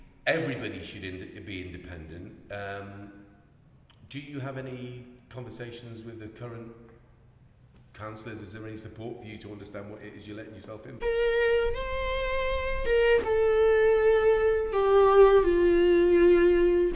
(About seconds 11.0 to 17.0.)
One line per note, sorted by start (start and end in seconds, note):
11.01 11.74 A#4
11.74 12.85 C5
12.85 13.22 A#4
13.24 14.72 A4
14.72 15.43 G4
15.43 16.91 F4